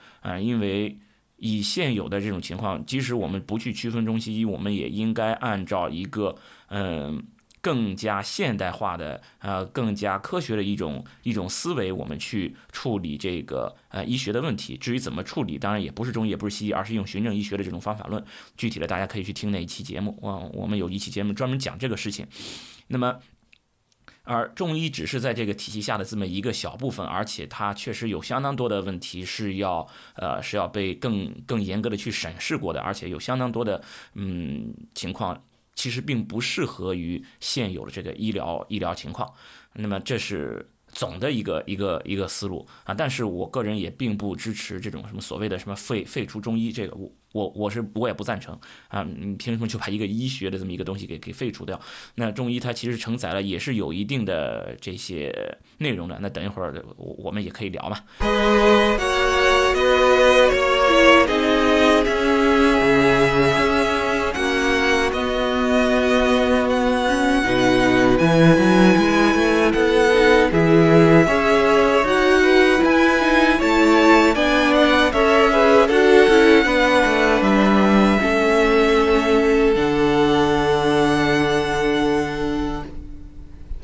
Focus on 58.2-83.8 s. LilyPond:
<<
  \new Staff \with { instrumentName = "violin" } { \time 4/4 \tempo 4 = 78 dis''4 fis''4 dis''4 cis''4 | dis''4 e''2. | fis''4 dis''2 fis''4~ | fis''4 gis''2 fis''4 |
e''2 fis''4 gis''4 | a''4 gis''8 fis''8 e''4 fis''4~ | fis''4 e''2. | fis''1 | }
  \new Staff \with { instrumentName = "violin" } { \time 4/4 b'4 cis''4 b'4 cis''4 | gis'1 | fis'1 | b'2. a'4 |
gis'4 cis''4. b'4. | cis''4 d''4 cis''8 b'8 a'4 | b'2 a'2~ | a'1 | }
  \new Staff \with { instrumentName = "viola" } { \time 4/4 gis'4 fis'2~ fis'8 e'8 | dis'4 cis'2.~ | cis'4 b2~ b8 cis'8 | dis'4 e'2~ e'8 dis'8 |
e'4 gis'4 fis'4 e'8 dis'8 | e'4 d'4 a'8 gis'8 fis'8 e'8 | d'2 cis'2 | d'1 | }
  \new Staff \with { instrumentName = "cello" } { \time 4/4 gis4 ais4 b4 ais4 | c'4 cis'4 cis4 cis'4 | ais4 b2. | b,4 e8 fis8 gis8 a8 b4 |
e4 cis'4 dis'4 e'4 | a4 b4 cis'4 d'8 cis'8 | b8 a8 g4 a2 | d1 | }
>>